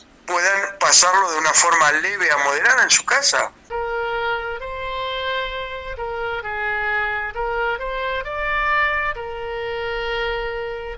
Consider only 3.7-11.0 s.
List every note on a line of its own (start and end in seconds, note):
3.70 4.60 A#4
4.60 5.96 C5
5.97 6.42 A#4
6.42 7.33 G#4
7.34 7.79 A#4
7.79 8.24 C5
8.24 9.15 D5
9.15 10.97 A#4